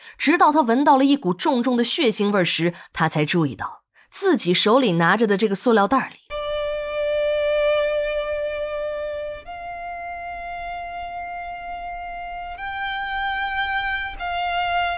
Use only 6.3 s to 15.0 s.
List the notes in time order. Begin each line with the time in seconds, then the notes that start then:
6.30 D5
9.44 F5
12.57 G5
14.19 F5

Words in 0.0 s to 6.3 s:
直到他闻到了一股重重的血腥味时，他才注意到。自己手里拿着的这个塑料袋里